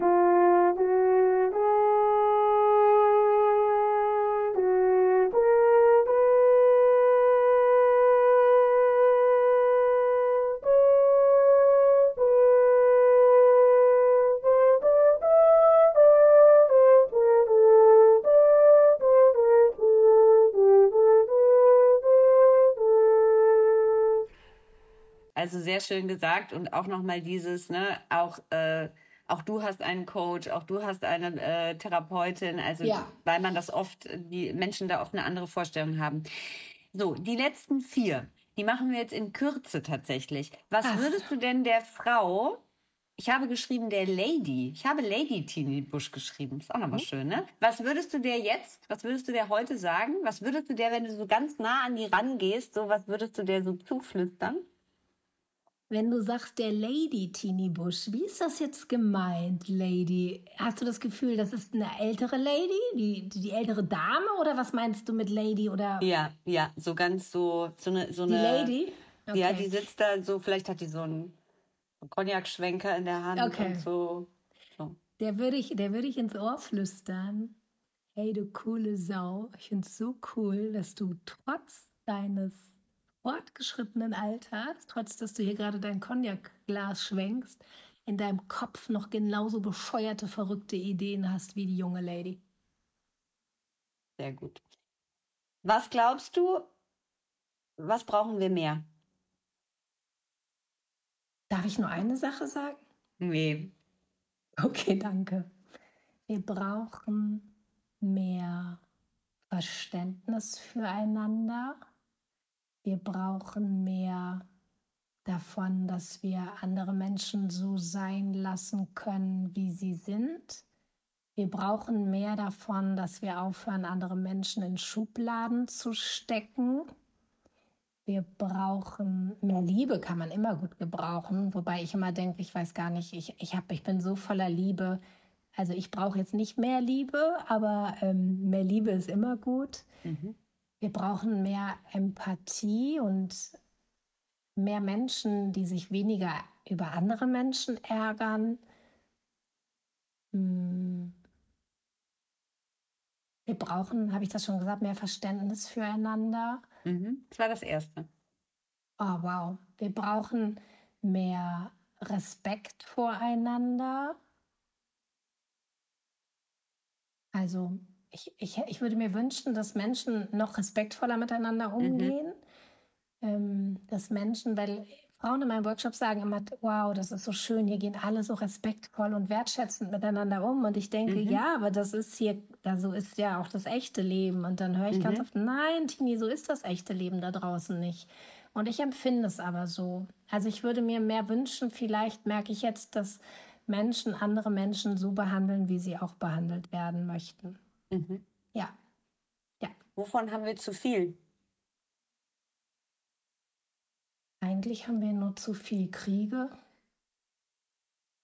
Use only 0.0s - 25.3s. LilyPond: \new Staff \with { instrumentName = "horn" } { \time 4/4 \tempo 4 = 79 f'4 fis'4 gis'2~ | gis'2 fis'4 ais'4 | b'1~ | b'2 cis''2 |
b'2. c''8 d''8 | e''4 d''4 c''8 ais'8 a'4 | d''4 c''8 ais'8 a'4 g'8 a'8 | b'4 c''4 a'2 | }